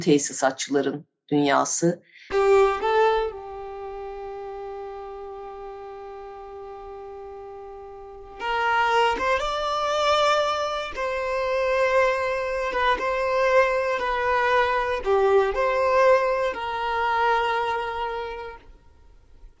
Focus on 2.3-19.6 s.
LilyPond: \new Staff \with { instrumentName = "violin" } { \time 4/4 \tempo 4 = 118 g'4 a'4 g'2~ | g'1~ | g'1 | ais'4. c''8 d''2~ |
d''4 c''2.~ | c''8 b'8 c''2 b'4~ | b'4 g'4 c''2 | ais'1 | }